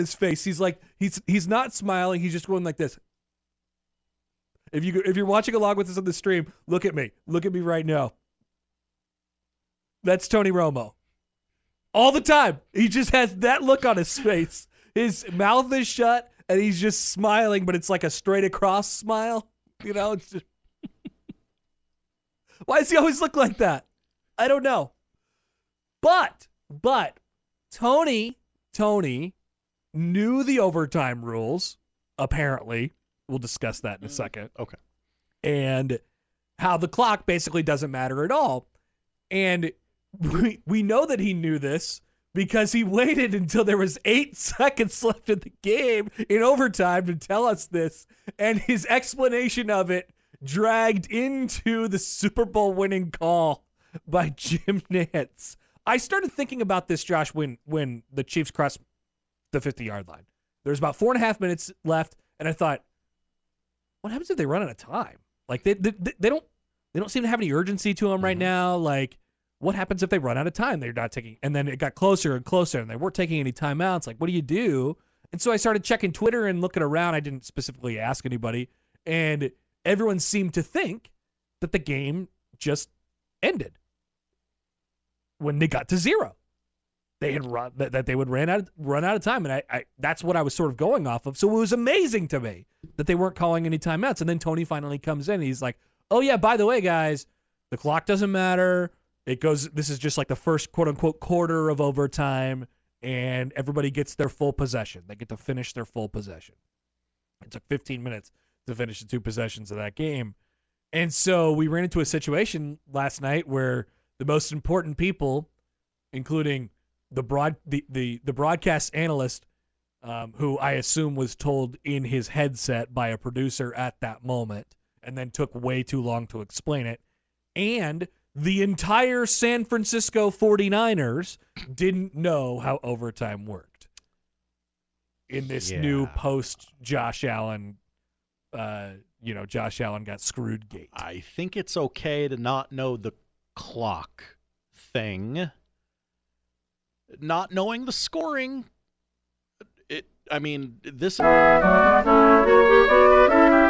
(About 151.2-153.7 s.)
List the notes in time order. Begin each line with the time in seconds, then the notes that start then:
151.20 E3 B3 G#4 E5
151.60 F#3 A3 F#4 D5
151.82 G#3 B3
152.03 A3 C#4 E4 C#5
152.42 A#3 F#4 C#5
152.67 G4
152.87 B3 F#4 D5
153.09 B4
153.26 C#4 E4 A4 E5
153.51 G4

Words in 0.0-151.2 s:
his face. He's like, he's he's not smiling. He's just going like this. If you if you're watching along with us on the stream, look at me. Look at me right now. That's Tony Romo. All the time, he just has that look on his face. His mouth is shut, and he's just smiling, but it's like a straight across smile. You know, just. Why does he always look like that? I don't know. But, but, Tony, Tony knew the overtime rules, apparently. We'll discuss that in a mm-hmm. second. Okay. And how the clock basically doesn't matter at all. And we, we know that he knew this because he waited until there was eight seconds left in the game in overtime to tell us this. And his explanation of it dragged into the Super Bowl winning call by Jim Nantz. I started thinking about this, Josh, when when the Chiefs crossed the 50 yard line. There's about four and a half minutes left, and I thought, what happens if they run out of time? Like they they, they don't they don't seem to have any urgency to them right mm-hmm. now. Like what happens if they run out of time? They're not taking, and then it got closer and closer, and they weren't taking any timeouts. Like what do you do? And so I started checking Twitter and looking around. I didn't specifically ask anybody, and everyone seemed to think that the game just ended when they got to zero. They had run that, they would ran out run out of time, and I, I that's what I was sort of going off of. So it was amazing to me that they weren't calling any timeouts. And then Tony finally comes in. And he's like, "Oh yeah, by the way, guys, the clock doesn't matter. It goes. This is just like the first quote unquote quarter of overtime, and everybody gets their full possession. They get to finish their full possession. It took 15 minutes to finish the two possessions of that game, and so we ran into a situation last night where the most important people, including the broad the the, the broadcast analyst um, who I assume was told in his headset by a producer at that moment and then took way too long to explain it. And the entire San Francisco 49ers didn't know how overtime worked in this new post Josh Allen, uh, you know, Josh Allen got screwed gate. I think it's okay to not know the clock thing. Not knowing the scoring, it. I mean, this